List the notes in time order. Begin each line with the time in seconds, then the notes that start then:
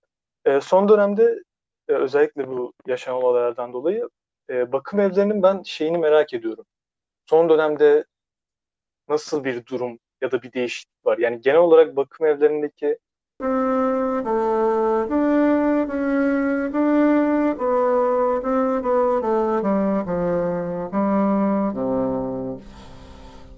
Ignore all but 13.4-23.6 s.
13.40 C4
14.24 A3
15.07 D4
15.87 C#4
16.72 D4
17.58 B3
18.42 C4
18.82 B3
19.21 A3
19.62 G3
20.06 F3
20.92 G3
21.73 C3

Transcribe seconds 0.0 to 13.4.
E, son dönemde e, özellikle bu yaşanan olaylardan dolayı e, bakım evlerinin ben şeyini merak ediyorum. Son dönemde nasıl bir durum ya da bir değişiklik var? Yani genel olarak bakım evlerindeki